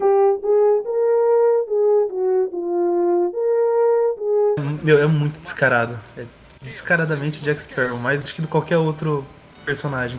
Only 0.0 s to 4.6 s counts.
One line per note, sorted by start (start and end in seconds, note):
0.00 0.41 G4
0.42 0.84 G#4
0.84 1.67 A#4
1.67 2.08 G#4
2.09 2.50 F#4
2.52 3.33 F4
3.33 4.16 A#4
4.17 4.57 G#4